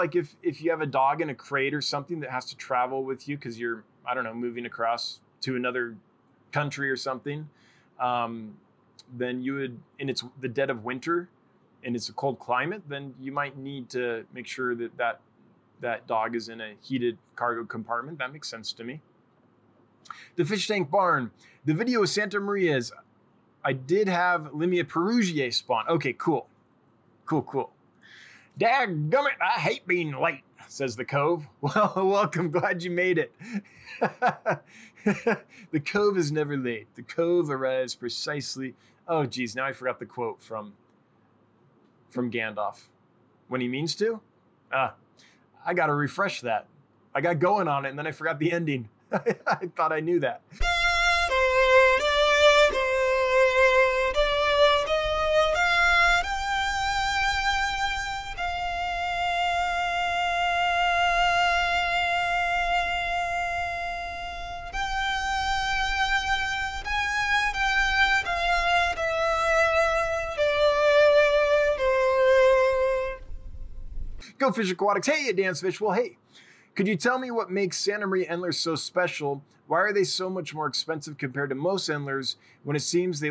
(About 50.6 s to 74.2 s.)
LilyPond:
\new Staff \with { instrumentName = "violin" } { \time 4/4 \tempo 4 = 85 f''4 c''4 d''4 c''4~ | c''4 d''4 dis''4 f''4 | g''2. f''4~ | f''1~ |
f''1 | g''2. gis''4 | g''4 f''4 e''2 | d''2 c''2 | }